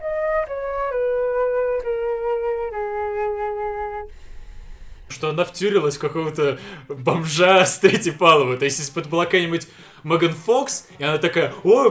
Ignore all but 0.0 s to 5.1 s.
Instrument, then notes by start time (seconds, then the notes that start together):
flute
0.00 D#5
0.48 C#5
0.91 B4
1.83 A#4
2.71 G#4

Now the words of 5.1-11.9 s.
что она втюрилась в какого-то бомжа с третьей палубы. То есть, если бы это была какая-нибудь Меган Фокс, и она такая, ой,